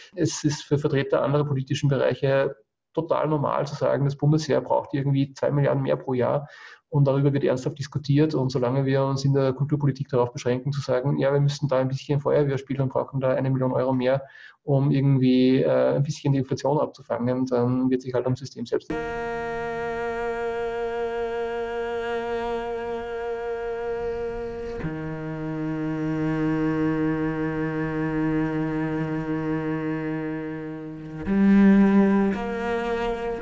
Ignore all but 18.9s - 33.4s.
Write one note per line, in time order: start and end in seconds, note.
18.90 24.79 A#3
24.83 31.26 D#3
31.26 32.33 G3
32.34 33.41 A#3